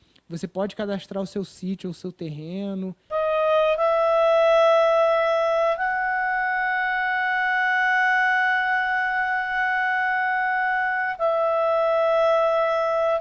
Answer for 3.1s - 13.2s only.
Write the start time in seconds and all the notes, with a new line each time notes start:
3.10 D#5
3.77 E5
5.77 F#5
11.18 E5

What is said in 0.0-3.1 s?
Você pode cadastrar o seu sítio ou o seu terreno.